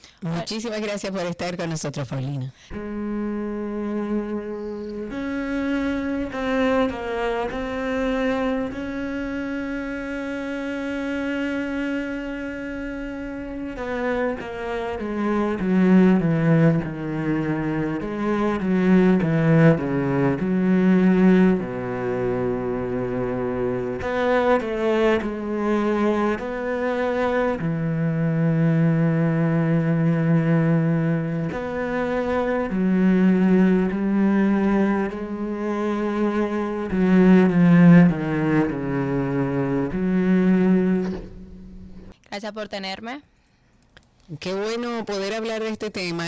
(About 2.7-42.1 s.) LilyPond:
\new Staff \with { instrumentName = "cello" } { \time 4/4 \tempo 4 = 50 gis2 cis'4 c'8 ais8 | c'4 cis'2.~ | cis'4~ cis'16 b8 ais8 gis8 fis8 e8 dis16~ | dis8. gis8 fis8 e8 cis8 fis4 b,16~ |
b,4.~ b,16 b8 a8 gis4 b16~ | b8. e2.~ e16 | b4 fis4 g4 gis4~ | gis8 fis8 f8 dis8 cis4 fis4 | }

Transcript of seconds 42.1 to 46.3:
Gracias por tenerme. Qué bueno poder hablar de este tema.